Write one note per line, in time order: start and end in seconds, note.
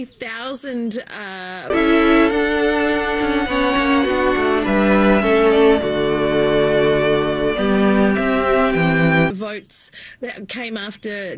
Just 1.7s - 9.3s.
1.70 2.31 C#4
1.70 2.31 E4
1.70 3.45 A4
1.70 2.29 E5
2.29 3.18 D4
2.29 3.48 D4
2.29 4.62 F#5
3.20 3.46 C#4
3.46 3.75 B3
3.46 4.07 C#4
3.46 4.03 C#5
3.76 4.05 A#3
4.03 4.34 B3
4.03 5.20 D4
4.03 4.62 F#4
4.37 4.66 A3
4.64 5.22 G3
4.64 5.22 B4
4.64 5.50 E5
5.20 5.80 A3
5.20 5.78 C#4
5.20 5.80 A4
5.50 8.13 D5
5.81 7.57 D3
5.81 7.55 A3
5.81 7.56 F#4
7.55 8.16 G3
7.55 8.13 B3
7.55 9.30 G4
8.13 9.30 C4
8.13 8.74 C4
8.13 8.73 E5
8.73 9.30 E3
8.73 9.30 G5